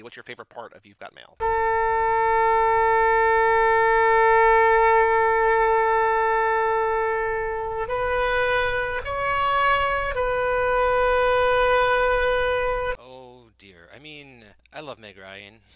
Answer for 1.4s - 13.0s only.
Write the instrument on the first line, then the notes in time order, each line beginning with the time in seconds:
oboe
1.40 A4
7.88 B4
9.04 C#5
10.15 B4